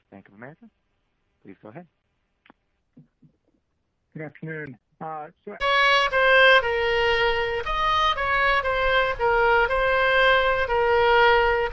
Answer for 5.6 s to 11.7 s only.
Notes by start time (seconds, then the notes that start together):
5.60 C#5
6.11 C5
6.62 A#4
7.65 D#5
8.16 C#5
8.63 C5
9.19 A#4
9.68 C5
10.68 A#4